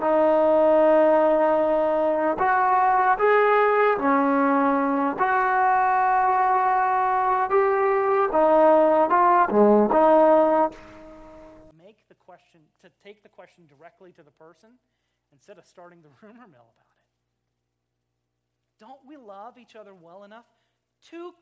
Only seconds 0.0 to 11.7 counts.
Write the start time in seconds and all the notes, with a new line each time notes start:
0.00 D#4
2.38 F#4
3.18 G#4
3.98 C#4
5.19 F#4
7.50 G4
8.32 D#4
9.09 F4
9.50 G#3
9.92 D#4